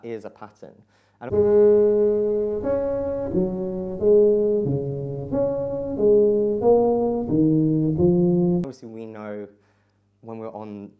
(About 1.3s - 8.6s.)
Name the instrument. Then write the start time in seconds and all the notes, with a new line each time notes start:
tuba
1.30 G#3
2.62 C#4
3.33 F#3
3.99 G#3
4.65 C#3
5.32 C#4
5.97 G#3
6.61 A#3
7.28 D#3
7.98 F3